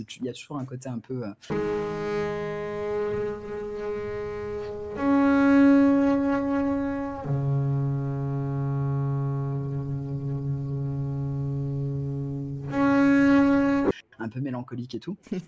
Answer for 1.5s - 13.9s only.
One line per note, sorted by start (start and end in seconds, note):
1.50 4.96 G#3
4.96 7.24 C#4
7.24 12.70 C#3
12.70 13.86 C#4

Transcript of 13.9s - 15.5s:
un peu mélancolique et tout.